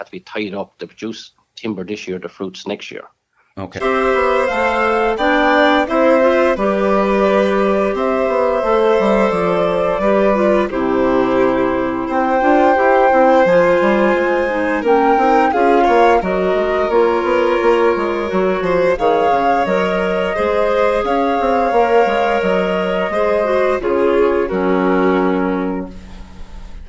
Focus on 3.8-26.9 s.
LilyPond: <<
  \new Staff \with { instrumentName = "flute" } { \time 4/4 \tempo 4 = 87 e''4 f''4 g''4 e''4 | d''2 e''2 | d''2 c''2 | g''2 gis''2 |
g''4 f''4 dis''4 cis''4~ | cis''2 f''4 dis''4~ | dis''4 f''2 dis''4~ | dis''4 cis''4 ais'2 | }
  \new Staff \with { instrumentName = "violin" } { \time 4/4 c''2 d''4 c''4 | b'2 c''2~ | c''4 b'4 g'2 | c''1 |
ais'4 gis'8 cis''8 ais'2~ | ais'4. c''8 cis''2 | c''4 cis''2. | c''4 gis'4 fis'2 | }
  \new Staff \with { instrumentName = "clarinet" } { \time 4/4 g'4 a'4 d'4 e'8 f'8 | g'2. a'4~ | a'4 g'8 f'8 e'2~ | e'8 f'8 g'8 e'8 f'4. dis'8 |
cis'8 dis'8 f'4 fis'4 f'4~ | f'4 fis'4 gis'4 ais'4 | gis'2 ais'2 | gis'8 fis'8 f'4 cis'2 | }
  \new Staff \with { instrumentName = "bassoon" } { \time 4/4 c'8 b8 a4 b4 c'4 | g2 c'8 b8 a8 g8 | f4 g4 c2 | c'8 d'8 e'8 c'8 f8 g8 gis4 |
ais8 c'8 cis'8 ais8 fis8 gis8 ais8 b8 | ais8 gis8 fis8 f8 dis8 cis8 fis4 | gis4 cis'8 c'8 ais8 gis8 fis4 | gis4 cis4 fis2 | }
>>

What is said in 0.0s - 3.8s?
have to be tied up to produce timber this year, the fruits next year. Okay.